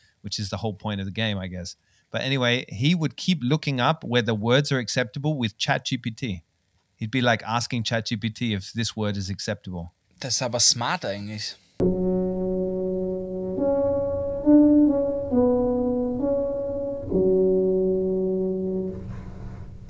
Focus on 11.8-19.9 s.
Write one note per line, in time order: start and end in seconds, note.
11.80 13.56 F#3
13.56 14.44 C#4
14.44 14.87 D4
14.87 15.31 C#4
15.31 16.19 B3
16.19 17.07 C#4
17.13 18.89 F#3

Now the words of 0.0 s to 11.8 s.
which is the whole point of the game, I guess. But anyway, he would keep looking up where the words are acceptable with ChatGPT. He'd be like asking ChatGPT if this word is acceptable. Das ist aber smart eigentlich.